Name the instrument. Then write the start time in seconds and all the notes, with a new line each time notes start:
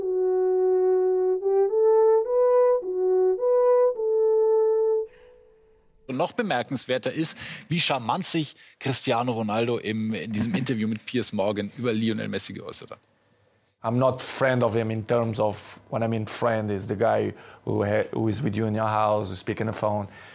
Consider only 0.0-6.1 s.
horn
0.00 F#4
1.40 G4
1.69 A4
2.25 B4
2.82 F#4
3.38 B4
3.95 A4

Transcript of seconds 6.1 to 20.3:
Und noch bemerkenswerter ist, wie charmant sich Cristiano Ronaldo im, in diesem Interview mit Piers Morgan über Lionel Messi geäußert hat. I'm not friend of him in terms of when I mean friend is the guy who who is with you in your house, who speak on the phone.